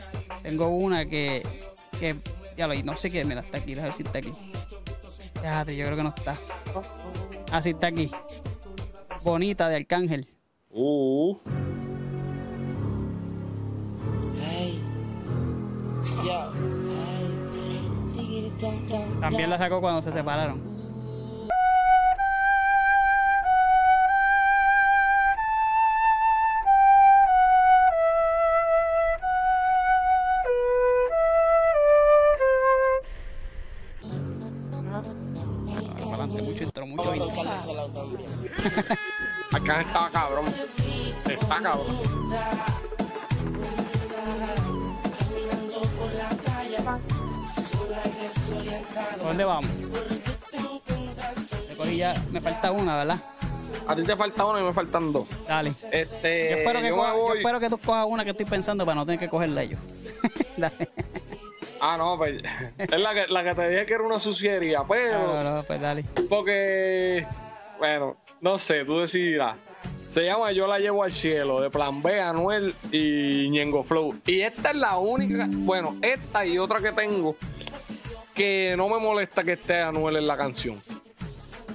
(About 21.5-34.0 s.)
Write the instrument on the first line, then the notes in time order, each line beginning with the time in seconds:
flute
21.50 F#5
22.17 G5
23.43 F#5
24.07 G5
25.36 A5
26.64 G5
27.26 F#5
27.89 E5
29.19 F#5
30.44 B4
31.09 E5
31.73 D5
32.39 C5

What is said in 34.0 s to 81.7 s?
Ah, para adelante, mucho intro, mucho intro. Arcángel estaba cabrón. Está cabrón. caminando por la calle ¿Por dónde vamos? Me cogí ya, me falta una, ¿verdad? A ti te falta una y me faltan dos. Dale. Este, Yo espero, que yo me coja- yo voy- espero que tú cojas una que estoy pensando para no tener que cogerla yo. Dale. Ah, no, pues es la que, la que te dije que era una suciería, pero No, no, no, pues dale. porque, bueno, no sé, tú decidirás. Se llama Yo la llevo al cielo, de Plan B, Anuel y Ñengo Flow. Y esta es la única, bueno, esta y otra que tengo que no me molesta que esté Anuel en la canción.